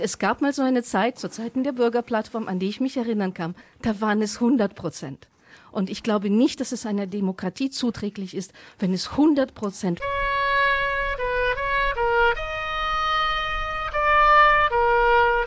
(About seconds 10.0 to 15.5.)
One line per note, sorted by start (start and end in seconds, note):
10.00 11.17 C#5
11.18 11.55 B4
11.55 11.94 C#5
11.96 12.34 A#4
12.35 13.91 D#5
13.92 14.70 D5
14.70 15.47 A#4